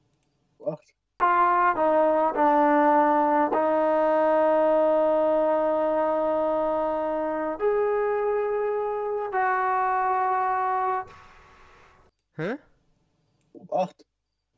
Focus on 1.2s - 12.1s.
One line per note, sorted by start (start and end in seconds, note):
1.20 1.75 F4
1.75 2.34 D#4
2.35 3.51 D4
3.53 7.59 D#4
7.59 9.32 G#4
9.32 11.07 F#4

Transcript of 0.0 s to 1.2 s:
Acht.